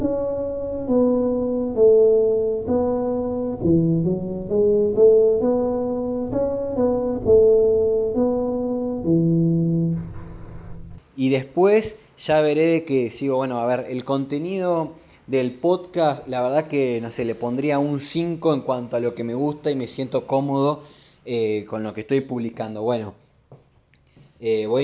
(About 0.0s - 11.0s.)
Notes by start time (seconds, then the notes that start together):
0.00 C#4
0.87 B3
1.75 A3
2.67 B3
3.63 E3
4.03 F#3
4.49 G#3
4.95 A3
5.40 B3
6.32 C#4
6.75 B3
7.25 A3
8.14 B3
9.03 E3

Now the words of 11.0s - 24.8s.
y después ya veré que sigo, bueno, a ver, el contenido del podcast, la verdad que, no sé, le pondría un 5 en cuanto a lo que me gusta y me siento cómodo eh, con lo que estoy publicando. Bueno, voy